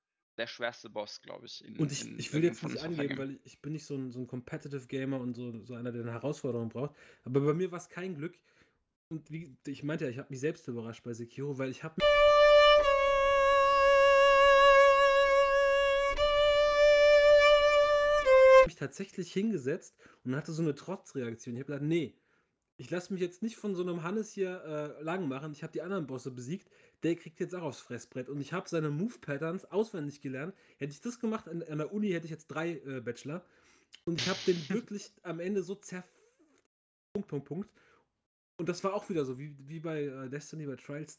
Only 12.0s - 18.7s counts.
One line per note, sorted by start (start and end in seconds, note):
12.00 12.83 D5
12.83 16.16 C#5
16.16 18.24 D5
18.24 18.66 C5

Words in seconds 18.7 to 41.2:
mich tatsächlich hingesetzt und hatte so eine Trotzreaktion. Ich habe gedacht, nee, ich lasse mich jetzt nicht von so einem Hannes hier äh, lang machen. Ich habe die anderen Bosse besiegt. Der kriegt jetzt auch aufs Fressbrett. Und ich habe seine Move-Patterns auswendig gelernt. Hätte ich das gemacht an, an der Uni, hätte ich jetzt drei äh, Bachelor. Und ich habe den wirklich am Ende so zerf... Punkt, Punkt, Punkt. Und das war auch wieder so, wie, wie bei äh, Destiny, bei Trials.